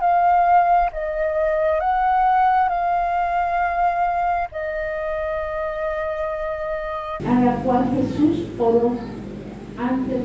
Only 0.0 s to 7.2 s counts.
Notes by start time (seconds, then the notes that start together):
0.00 F5
0.92 D#5
1.80 F#5
2.69 F5
4.51 D#5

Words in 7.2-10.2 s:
a la cual Jesús oró antes